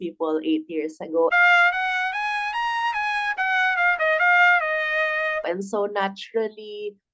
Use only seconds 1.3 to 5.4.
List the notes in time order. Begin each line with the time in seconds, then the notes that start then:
1.31 F5
1.71 F#5
2.12 G#5
2.53 A#5
2.93 G#5
3.37 F#5
3.76 F5
3.99 D#5
4.19 F5
4.60 D#5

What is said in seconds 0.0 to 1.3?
people eight years ago.